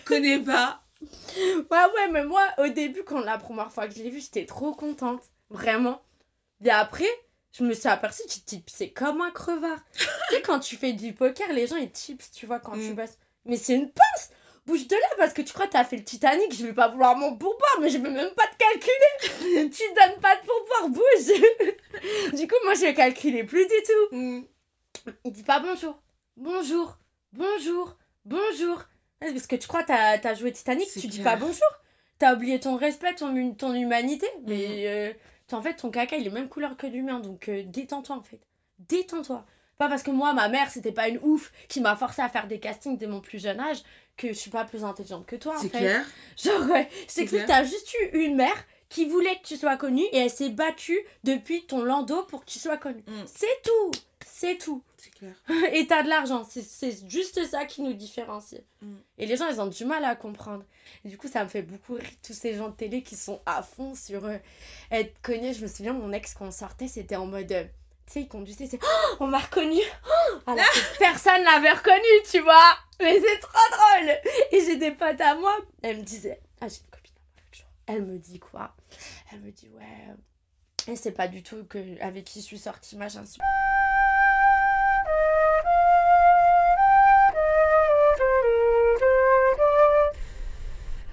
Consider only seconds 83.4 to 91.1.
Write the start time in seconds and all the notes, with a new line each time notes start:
83.40 G5
85.05 D#5
85.63 F5
86.75 G5
87.33 D#5
87.88 D5
88.18 C5
88.41 A#4
89.00 C5
89.57 D5